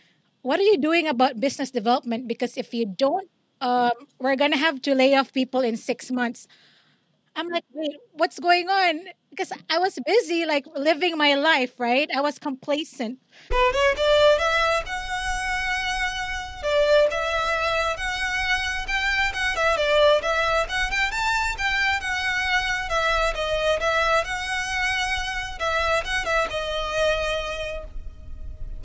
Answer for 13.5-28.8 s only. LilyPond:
\new Staff \with { instrumentName = "violin" } { \time 4/4 \tempo 4 = 134 b'8 cis''8 d''4 e''4 fis''4~ | fis''2. d''4 | e''2 fis''2 | g''4 fis''8 e''8 d''4 e''4 |
fis''8 g''8 a''4 g''4 fis''4~ | fis''4 e''4 dis''4 e''4 | fis''2. e''4 | fis''8 e''8 dis''2. | }